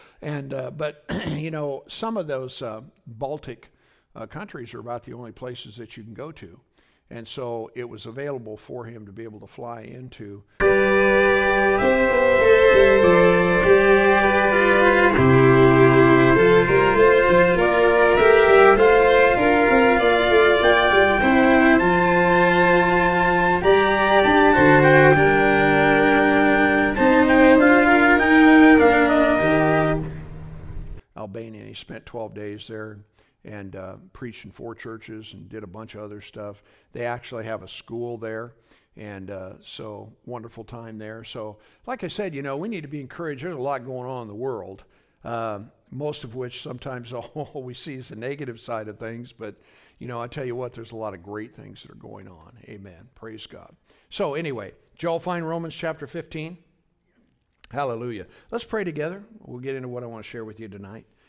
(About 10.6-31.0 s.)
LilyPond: <<
  \new Staff \with { instrumentName = "trumpet" } { \time 4/4 \tempo 4 = 99 d''2 e''2 | d''2. c''4~ | c''2.~ c''8 d''8~ | d''8 e''4 f''2~ f''8~ |
f''8 g''2 a''4.~ | a''4. ais''4 a''4 g''8~ | g''2. a''8 g''8 | f''4 g''4 f''8 dis''4. | }
  \new Staff \with { instrumentName = "violin" } { \time 4/4 b'2 c''2~ | c''2 b'4. g'8~ | g'4. a'8 ais'8 c''4 ais'8~ | ais'4. c''4 ais'4 d''8~ |
d''4. c''2~ c''8~ | c''4. d''4. c''4 | ais'2. c''4~ | c''8 ais'2.~ ais'8 | }
  \new Staff \with { instrumentName = "cello" } { \time 4/4 g'2. a'4~ | a'4 g'4. f'4 e'8~ | e'4. f'2~ f'8~ | f'8 g'4 f'2~ f'8~ |
f'4. e'4 f'4.~ | f'4. g'4. fis'4 | d'2. dis'4 | f'4 dis'4 d'4 g'4 | }
  \new Staff \with { instrumentName = "tuba" } { \time 4/4 g2 c'8 b8 a8 g8 | f4 g2~ g8 c8~ | c4. f8 g8 a8 f8 ais8~ | ais8 a8 g8 a4 d'8 c'8 ais8 |
a8 ais8 g8 c'4 f4.~ | f4. g4 d'8 d4 | g2. c'4 | d'4 dis'4 ais4 dis4 | }
>>